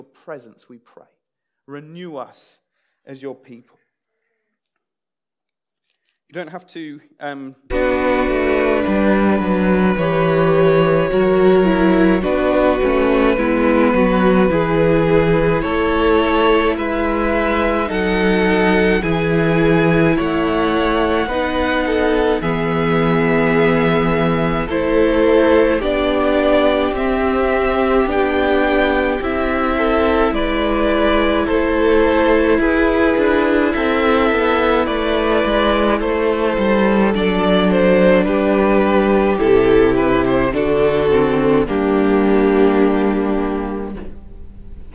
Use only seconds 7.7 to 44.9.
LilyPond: <<
  \new Staff \with { instrumentName = "violin" } { \time 4/4 \tempo 4 = 53 b'2 cis''2 | b'2. cis''4 | e''4 fis''4 gis''4 fis''4~ | fis''4 e''2 c''4 |
d''4 e''4 g''4 e''4 | d''4 c''4 b'4 e''4 | d''4 c''4 d''8 c''8 b'4 | a'8 b'16 c''16 a'4 g'2 | }
  \new Staff \with { instrumentName = "violin" } { \time 4/4 fis'4 b'2 ais'4 | fis'4 e'8 fis'8 gis'4 a'4 | b'4 a'4 gis'4 cis''4 | b'8 a'8 gis'2 a'4 |
g'2.~ g'8 a'8 | b'4 a'4 gis'4 a'4 | b'4 a'2 g'4~ | g'4 fis'4 d'2 | }
  \new Staff \with { instrumentName = "viola" } { \time 4/4 d'2 g'4 fis'8 e'8 | d'8 cis'8 b4 e'2~ | e'4 dis'4 e'2 | dis'4 b2 e'4 |
d'4 c'4 d'4 e'4~ | e'1~ | e'2 d'2 | e'4 d'8 c'8 ais2 | }
  \new Staff \with { instrumentName = "cello" } { \time 4/4 b8 a8 g8 fis8 e4 fis4 | b8 a8 gis8 fis8 e4 a4 | gis4 fis4 e4 a4 | b4 e2 a4 |
b4 c'4 b4 c'4 | gis4 a4 e'8 d'8 c'8 b8 | a8 gis8 a8 g8 fis4 g4 | c4 d4 g2 | }
>>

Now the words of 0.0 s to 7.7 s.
presence, we pray. Renew us as your people. You don't have to um,